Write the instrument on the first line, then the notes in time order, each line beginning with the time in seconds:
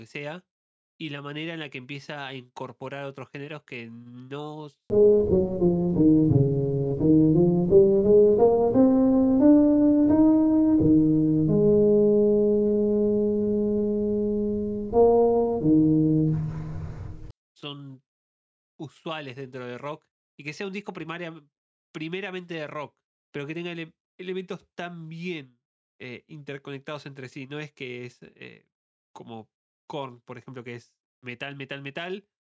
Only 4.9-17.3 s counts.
tuba
4.90 G#3
5.29 F#3
5.60 F3
5.95 D#3
6.30 C#3
7.00 D#3
7.34 F3
7.70 G3
8.03 G#3
8.38 A#3
8.74 C4
9.39 D4
10.08 D#4
10.80 D#3
11.48 G#3
14.92 A#3
15.61 D#3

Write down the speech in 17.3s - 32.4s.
son usuales dentro de rock, y que sea un disco primeramente de rock, pero que tenga ele- elementos tan bien eh, interconectados entre sí. No es que es eh, como Korn, por ejemplo, que es metal, metal, metal,